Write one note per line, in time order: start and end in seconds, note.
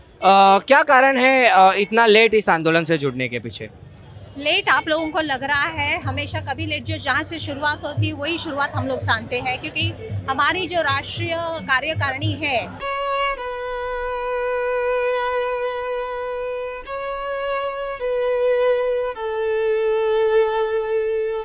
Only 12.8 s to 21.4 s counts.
12.80 13.37 C#5
13.37 16.83 B4
16.85 17.99 C#5
17.99 19.15 B4
19.15 21.45 A4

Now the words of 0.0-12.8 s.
क्या कारण है इतना लेट इस आंदोलन से जुड़ने के पीछे? लेट आप लोगों को लग रहा है, हमेशा कभी लेट जो जहाँ से शुरुआत होती है वही शुरुआत हम लोग जानते हैं, क्योंकि हमारी जो राष्ट्रीय कार्यकारिणी है